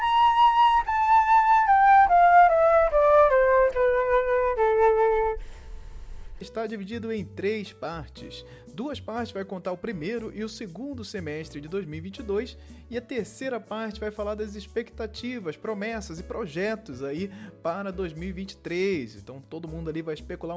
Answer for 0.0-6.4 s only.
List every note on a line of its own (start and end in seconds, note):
0.00 0.83 A#5
0.86 1.66 A5
1.66 2.08 G5
2.08 2.49 F5
2.49 2.90 E5
2.91 3.30 D5
3.30 3.71 C5
3.74 4.56 B4
4.56 5.39 A4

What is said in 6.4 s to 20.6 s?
está dividido em três partes. Duas partes vai contar o primeiro e o segundo semestre de 2022, e a terceira parte vai falar das expectativas, promessas e projetos aí para 2023. Então todo mundo ali vai especular